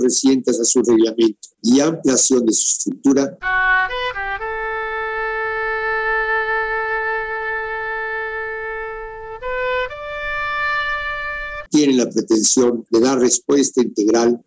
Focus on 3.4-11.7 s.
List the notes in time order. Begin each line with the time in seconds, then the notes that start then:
3.42 F#4
3.88 B4
4.14 G4
4.39 A4
9.41 B4
9.89 D5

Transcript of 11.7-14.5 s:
tienen la pretensión de dar respuesta integral